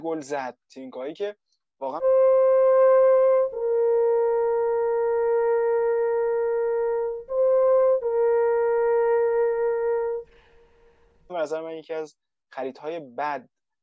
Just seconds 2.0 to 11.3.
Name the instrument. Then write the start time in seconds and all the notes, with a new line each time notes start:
horn
2.00 C5
3.52 A#4
7.28 C5
8.01 A#4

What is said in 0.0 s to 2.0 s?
گل زد. ترینکایی که واقعا